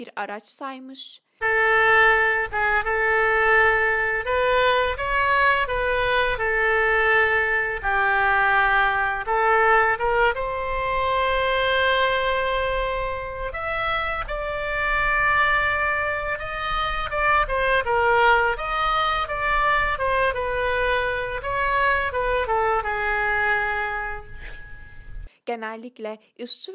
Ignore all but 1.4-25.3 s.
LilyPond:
\new Staff \with { instrumentName = "oboe" } { \time 4/4 \tempo 4 = 84 a'4. gis'8 a'2 | b'4 cis''4 b'4 a'4~ | a'4 g'2 a'4 | ais'8 c''2.~ c''8~ |
c''4 e''4 d''2~ | d''4 dis''4 d''8 c''8 ais'4 | dis''4 d''4 c''8 b'4. | cis''4 b'8 a'8 gis'2 | }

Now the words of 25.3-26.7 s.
genellikle işçi